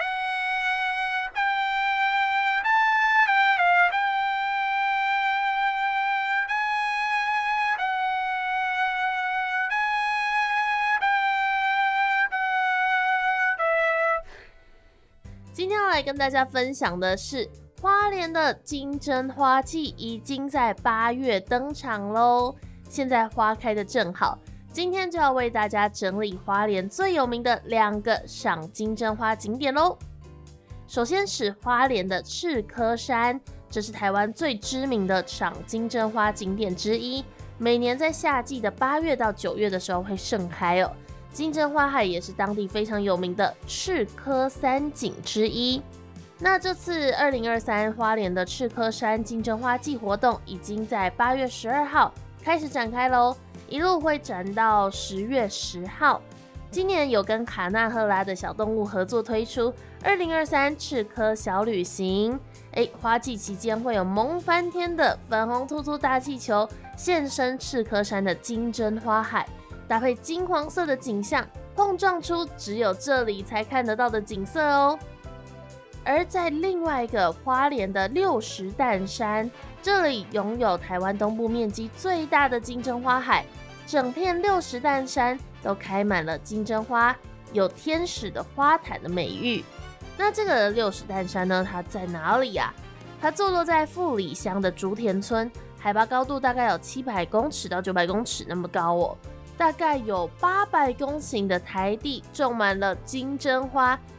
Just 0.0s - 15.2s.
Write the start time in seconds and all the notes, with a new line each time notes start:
0.00 F#5
1.34 G5
2.64 A5
3.27 G5
3.57 F5
3.91 G5
6.48 G#5
7.78 F#5
9.70 G#5
11.00 G5
12.30 F#5
13.57 E5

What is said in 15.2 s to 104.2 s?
今天要来跟大家分享的是。花莲的金针花季已经在八月登场喽，现在花开的正好。今天就要为大家整理花莲最有名的两个赏金针花景点喽。首先是花莲的赤科山，这是台湾最知名的赏金针花景点之一，每年在夏季的八月到九月的时候会盛开哦。金针花海也是当地非常有名的赤科三景之一。那这次二零二三花莲的赤科山金针花季活动已经在八月十二号开始展开喽，一路会展到十月十号。今年有跟卡纳赫拉的小动物合作推出二零二三赤科小旅行。哎，花季期间会有萌翻天的粉红突突大气球现身赤科山的金针花海，搭配金黄色的景象，碰撞出只有这里才看得到的景色哦。而在另外一个花莲的六十担山，这里拥有台湾东部面积最大的金针花海，整片六十担山都开满了金针花，有天使的花坛的美誉。那这个六十担山呢？它在哪里呀？它坐落在富里乡的竹田村，海拔高度大概有七百公尺到九百公尺那么高哦，大概有八百公顷的台地种满了金针花。